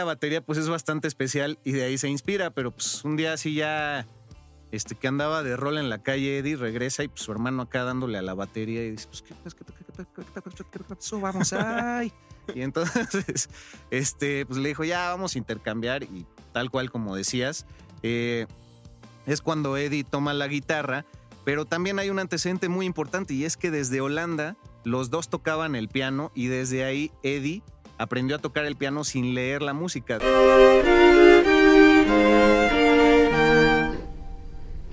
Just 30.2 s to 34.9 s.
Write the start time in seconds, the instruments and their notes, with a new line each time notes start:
30.20 cello C4, viola G4, violin C5 D#5
30.80 cello D4, viola F4, violin A#4 F5
31.14 violin G#4
31.43 cello D#4, viola D#4, violin G4 G5
32.05 cello G#3, violin C5 F5
32.68 cello A#3, viola D4, violin A#4
33.30 cello D#3, viola A#3, violin G5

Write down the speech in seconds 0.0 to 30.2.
batería pues es bastante especial y de ahí se inspira, pero pues un día así ya este que andaba de rol en la calle Eddie regresa y pues su hermano acá dándole a la batería y dice, pues qué, pasó? vamos ay. Y entonces este pues le dijo, "Ya vamos a intercambiar" y tal cual como decías, eh, es cuando Eddie toma la guitarra, pero también hay un antecedente muy importante y es que desde Holanda los dos tocaban el piano y desde ahí Eddie aprendió a tocar el piano sin leer la música.